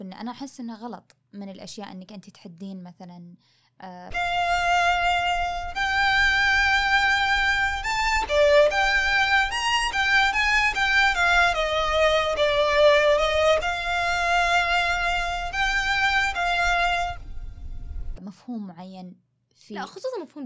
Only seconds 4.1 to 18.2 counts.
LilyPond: \new Staff \with { instrumentName = "violin" } { \time 4/4 \tempo 4 = 147 f''1 | g''1~ | g''4~ g''16 a''4 d''4 g''8.~ | g''4~ g''16 ais''4 g''4 gis''8.~ |
gis''16 g''4 f''4 dis''4.~ dis''16~ | dis''16 d''2 dis''4 f''8.~ | f''1 | g''2 f''2 | }